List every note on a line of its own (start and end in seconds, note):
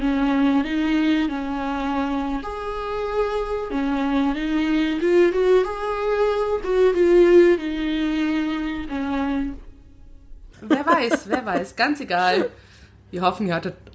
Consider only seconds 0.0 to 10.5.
0.00 0.64 C#4
0.64 1.28 D#4
1.28 2.41 C#4
2.42 3.70 G#4
3.70 4.35 C#4
4.35 4.99 D#4
5.00 5.32 F4
5.32 5.64 F#4
5.64 6.61 G#4
6.63 6.94 F#4
6.94 7.58 F4
7.58 8.87 D#4
8.88 9.53 C#4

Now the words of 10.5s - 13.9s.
Wer weiß, wer weiß, ganz egal. Wir hoffen, ihr hattet